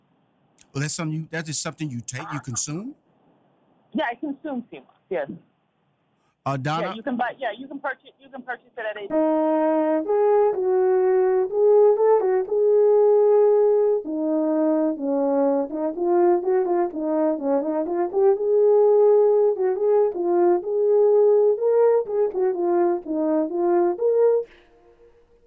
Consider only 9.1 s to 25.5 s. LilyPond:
\new Staff \with { instrumentName = "horn" } { \time 4/4 \tempo 4 = 125 dis'2 gis'4 fis'4~ | fis'4 gis'4 a'8 fis'8 gis'4~ | gis'2~ gis'16 dis'4.~ dis'16~ | dis'16 cis'4. dis'8 f'4 fis'8 f'16~ |
f'16 dis'4 cis'8 dis'8 f'8 g'8 gis'8.~ | gis'4.~ gis'16 fis'8 gis'8. f'4 | gis'2 ais'4 gis'8 fis'8 | f'4 dis'4 f'4 ais'4 | }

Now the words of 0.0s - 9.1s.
Well, that's something you, that is something you take, you consume. Yeah, I consume sea moss. Yes. Uh, Donna, yeah, you can buy. Yeah, you can purchase. You can purchase it at a.